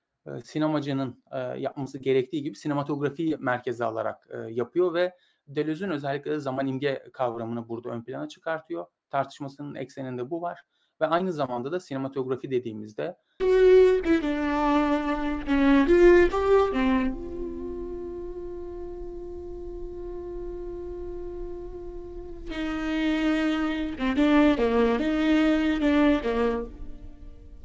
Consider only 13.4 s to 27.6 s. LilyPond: \new Staff \with { instrumentName = "viola" } { \time 4/4 \tempo 4 = 145 fis'4. e'8 d'2~ | d'4 cis'4 f'4 g'4 | c'4 f'2.~ | f'1~ |
f'1~ | f'2 dis'2~ | dis'4. c'8 d'4 ais4 | dis'2 d'4 ais4 | }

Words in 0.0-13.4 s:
sinemacının e, yapması gerektiği gibi sinematografi merkeze alarak e, yapıyor ve Deleuze'ün özellikle de zaman imge kavramını burada ön plana çıkartıyor. Tartışmasının ekseninde bu var ve aynı zamanda da sinematografi dediğimizde